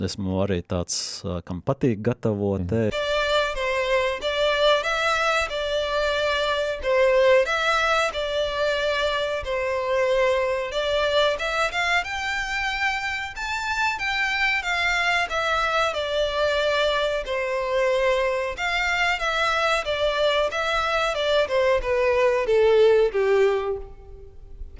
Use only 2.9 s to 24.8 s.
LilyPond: \new Staff \with { instrumentName = "violin" } { \time 4/4 \tempo 4 = 92 d''4 c''4 d''4 e''4 | d''2 c''4 e''4 | d''2 c''2 | d''4 e''8 f''8 g''2 |
a''4 g''4 f''4 e''4 | d''2 c''2 | f''4 e''4 d''4 e''4 | d''8 c''8 b'4 a'4 g'4 | }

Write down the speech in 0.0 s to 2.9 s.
esmu arī tāds, kam patīk gatavot, mm.